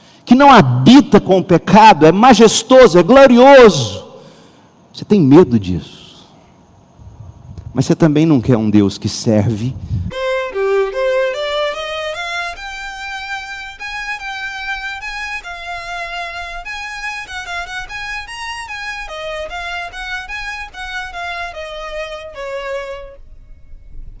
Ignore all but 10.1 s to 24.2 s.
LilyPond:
\new Staff \with { instrumentName = "violin" } { \time 4/4 \tempo 4 = 147 c''4 g'4 c''4 d''4 | dis''4 f''4 g''2~ | g''4 gis''4 g''2 | gis''4 f''2. |
gis''4. fis''8 f''8 fis''8 gis''4 | ais''4 gis''4 dis''4 f''4 | fis''4 gis''4 fis''4 f''4 | dis''2 cis''2 | }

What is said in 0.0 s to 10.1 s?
que não habita com o pecado, é majestoso, é glorioso. Você tem medo disso. Mas você também não quer um Deus que serve,